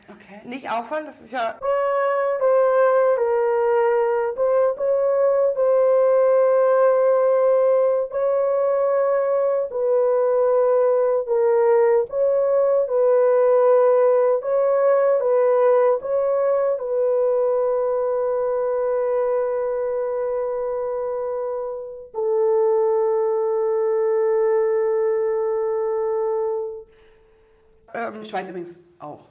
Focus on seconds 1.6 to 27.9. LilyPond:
\new Staff \with { instrumentName = "horn" } { \time 4/4 \tempo 4 = 76 cis''4 c''4 ais'4. c''8 | cis''4 c''2.~ | c''16 cis''2 b'4.~ b'16~ | b'16 ais'4 cis''4 b'4.~ b'16~ |
b'16 cis''4 b'4 cis''4 b'8.~ | b'1~ | b'2 a'2~ | a'1 | }